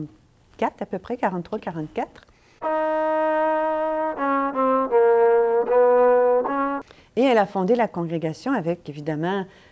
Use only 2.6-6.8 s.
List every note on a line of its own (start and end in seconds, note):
2.62 4.16 D#4
4.17 4.53 C#4
4.53 4.89 C4
4.89 5.66 A#3
5.67 6.44 B3
6.47 6.82 C#4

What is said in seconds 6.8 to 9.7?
Et elle a fondé la congrégation avec, évidemment,